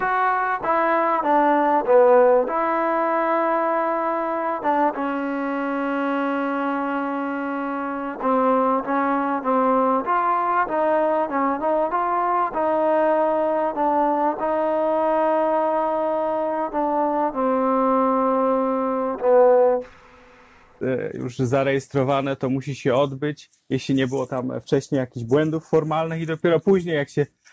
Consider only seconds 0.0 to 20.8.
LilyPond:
\new Staff \with { instrumentName = "trombone" } { \time 4/4 \tempo 4 = 97 fis'4 e'4 d'4 b4 | e'2.~ e'8 d'8 | cis'1~ | cis'4~ cis'16 c'4 cis'4 c'8.~ |
c'16 f'4 dis'4 cis'8 dis'8 f'8.~ | f'16 dis'2 d'4 dis'8.~ | dis'2. d'4 | c'2. b4 | }